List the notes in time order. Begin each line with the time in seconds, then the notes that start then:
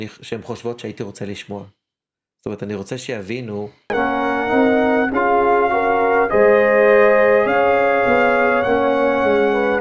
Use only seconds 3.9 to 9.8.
3.90 A#3 C#4 A#4 F#5
4.48 C4 D#4
5.10 C#4 F4 G#4 F5
5.69 F#4 A#4
6.28 G#3 G#4 C5 D#5
7.45 C#4 C#5 F5
8.05 B3
8.62 A#3 C#4 F#5
9.23 G#3
9.53 B4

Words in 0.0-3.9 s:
שהן חושבות שהייתי רוצה לשמוע. זאת אומרת אני רוצה שיבינו